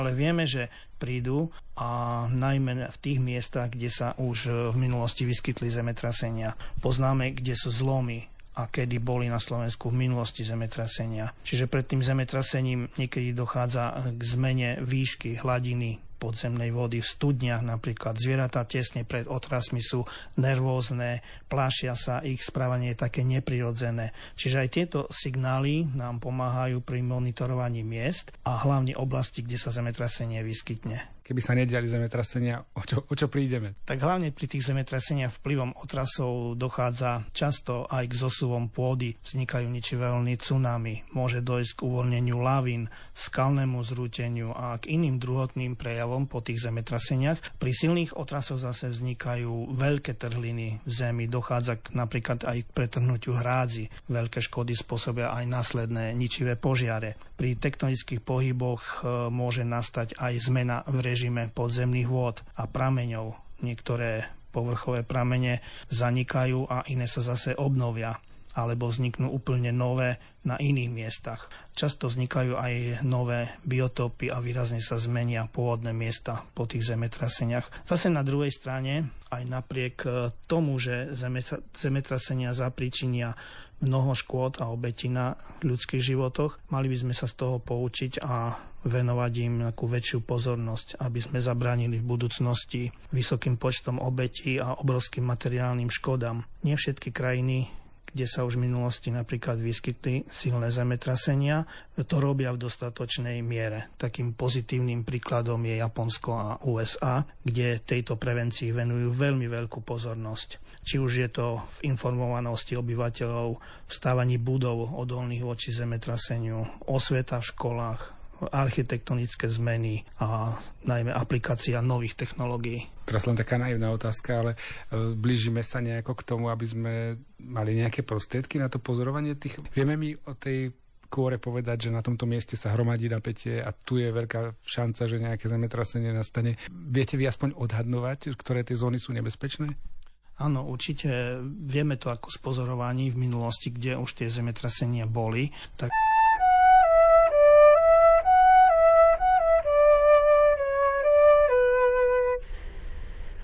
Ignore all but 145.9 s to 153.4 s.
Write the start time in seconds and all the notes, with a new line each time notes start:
145.90 A5
146.37 F#5
146.82 E5
147.30 D5
147.74 E5
148.23 F#5
148.69 E5
149.17 F#5
149.38 E5
149.64 D5
150.56 C#5
151.03 D5
151.48 B4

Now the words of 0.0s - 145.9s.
Ale vieme, že prídu a najmä v tých miestach, kde sa už eh, v minulosti vyskytli zemetrasenia. Poznáme, kde sú zlomy a kedy boli na Slovensku v minulosti zemetrasenia. Čiže pred tým zemetrasením niekedy dochádza k zmene výšky hladiny podzemnej vody v studniach napríklad. Zvieratá tesne pred otrasmi sú nervózne, plášia sa, ich správanie je také neprirodzené. Čiže aj tieto signály nám pomáhajú pri monitorovaní miest a hlavne oblasti, kde sa zemetrasenie vyskytne keby sa nediali zemetrasenia, o čo, o čo prídeme? Tak hlavne pri tých zemetraseniach vplyvom otrasov dochádza často aj k zosuvom pôdy, vznikajú ničivelní tsunami, môže dojsť k uvoľneniu lavín, skalnému zrúteniu a k iným druhotným prejavom po tých zemetraseniach. Pri silných otrasoch zase vznikajú veľké trhliny v zemi, dochádza k, napríklad aj k pretrhnutiu hrádzi, veľké škody spôsobia aj následné ničivé požiare. Pri tektonických pohyboch e, môže nastať aj zmena v režime režime podzemných vôd a prameňov. Niektoré povrchové pramene zanikajú a iné sa zase obnovia alebo vzniknú úplne nové na iných miestach. Často vznikajú aj nové biotopy a výrazne sa zmenia pôvodné miesta po tých zemetraseniach. Zase na druhej strane, aj napriek tomu, že zemetrasenia zapričinia mnoho škôd a obetí na ľudských životoch. Mali by sme sa z toho poučiť a venovať im takú väčšiu pozornosť, aby sme zabránili v budúcnosti vysokým počtom obetí a obrovským materiálnym škodám. Nie všetky krajiny kde sa už v minulosti napríklad vyskytli silné zemetrasenia, to robia v dostatočnej miere. Takým pozitívnym príkladom je Japonsko a USA, kde tejto prevencii venujú veľmi veľkú pozornosť. Či už je to v informovanosti obyvateľov, v stávaní budov odolných voči zemetraseniu, osveta v školách, architektonické zmeny a najmä aplikácia nových technológií. Teraz len taká naivná otázka, ale e, blížime sa nejako k tomu, aby sme mali nejaké prostriedky na to pozorovanie tých... Vieme mi o tej kôre povedať, že na tomto mieste sa hromadí napätie a tu je veľká šanca, že nejaké zemetrasenie nastane. Viete vy aspoň odhadnovať, ktoré tie zóny sú nebezpečné? Áno, určite vieme to ako z pozorovaní v minulosti, kde už tie zemetrasenia boli, tak